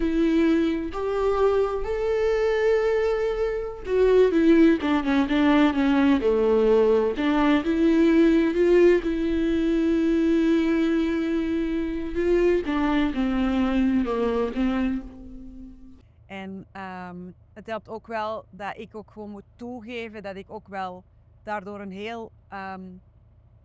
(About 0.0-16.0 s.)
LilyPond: \new Staff \with { instrumentName = "viola" } { \time 4/4 \tempo 4 = 128 e'2 g'2 | a'1~ | a'16 fis'4 e'4 d'8 cis'8 d'8.~ | d'16 cis'4 a2 d'8.~ |
d'16 e'2 f'4 e'8.~ | e'1~ | e'2 f'4 d'4 | c'2 ais4 c'4 | }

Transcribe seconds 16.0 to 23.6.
En ehm, het helpt ook wel dat ik ook gewoon moet toegeven dat ik ook wel daardoor een heel ehm,